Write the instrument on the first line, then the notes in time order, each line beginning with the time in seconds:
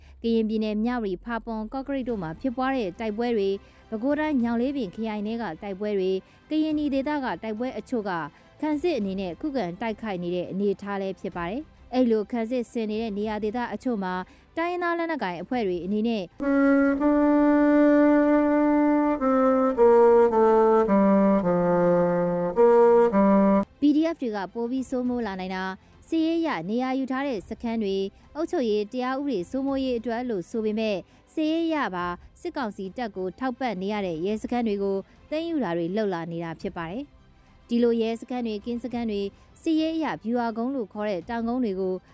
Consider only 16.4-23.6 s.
bassoon
16.40 C#4
16.99 D4
19.19 C4
19.76 A#3
20.29 A3
20.86 G3
21.42 F3
22.55 A#3
23.11 G3